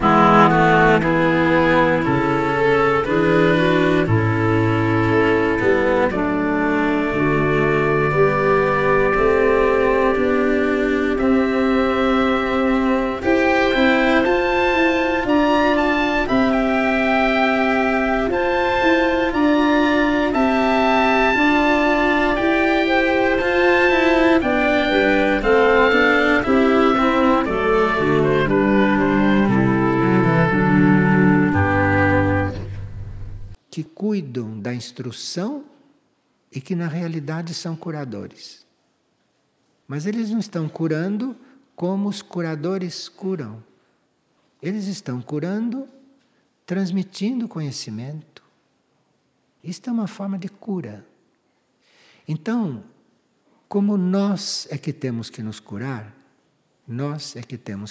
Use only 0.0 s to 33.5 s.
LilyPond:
<<
  \new Staff \with { instrumentName = "oboe" } { \time 4/4 \tempo 4 = 59 e'8 fis'8 gis'4 a'4 b'4 | a'2 d''2~ | d''2. e''4~ | e''4 g''4 a''4 ais''8 a''8 |
b''16 g''4.~ g''16 a''4 ais''4 | a''2 g''4 a''4 | g''4 f''4 e''4 d''8. c''16 | b'8 c''8 a'2 g'4 | }
  \new Staff \with { instrumentName = "clarinet" } { \time 4/4 b4 e'4. a'8 gis'8 fis'8 | e'2 d'4 fis'4 | g'1~ | g'4 c''2 d''4 |
e''2 c''4 d''4 | e''4 d''4. c''4. | d''8 b'8 a'4 g'8 e'8 a'8 fis'8 | d'4 e'4 d'2 | }
  \new Staff \with { instrumentName = "cello" } { \time 4/4 gis8 a8 b4 cis'4 d'4 | cis'4. b8 a2 | b4 c'4 d'4 c'4~ | c'4 g'8 e'8 f'2 |
g'2 f'2 | g'4 f'4 g'4 f'8 e'8 | d'4 c'8 d'8 e'8 c'8 a4 | g4. fis16 e16 fis4 b4 | }
  \new Staff \with { instrumentName = "tuba" } { \time 4/4 e2 cis4 e4 | a,4 a8 g8 fis4 d4 | g4 a4 b4 c'4~ | c'4 e'8 c'8 f'8 e'8 d'4 |
c'2 f'8 e'8 d'4 | c'4 d'4 e'4 f'4 | b8 g8 a8 b8 c'4 fis8 d8 | g4 c4 d4 g,4 | }
>>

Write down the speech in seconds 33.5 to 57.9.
que cuidam da instrução e que na realidade são curadores. Mas eles não estão curando como os curadores curam. Eles estão curando, transmitindo conhecimento. Isto é uma forma de cura. Então, como nós é que temos que nos curar, nós é que temos